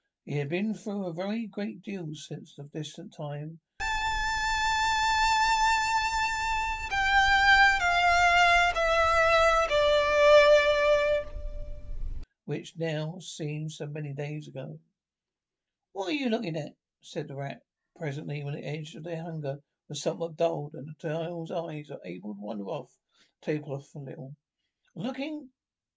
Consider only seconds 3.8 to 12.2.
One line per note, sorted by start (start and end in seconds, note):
3.80 6.89 A5
6.90 7.79 G5
7.79 8.72 F5
8.75 9.67 E5
9.69 11.24 D5